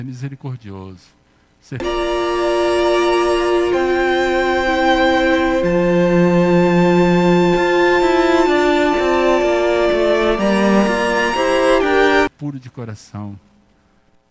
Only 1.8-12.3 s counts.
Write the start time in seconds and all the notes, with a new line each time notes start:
1.80 A#3 F4 D5 A#5
3.72 C4 C5 G5
4.66 E4
5.61 F3 F4 A5
7.56 F4
8.01 E4
8.46 D4 D5
8.99 C4
9.41 A#3
9.92 A3
10.38 G3 A#3 A#5
10.87 F4
11.34 E4 G4 C5
11.80 D4 A#4 G5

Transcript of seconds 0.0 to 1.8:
misericordioso, ser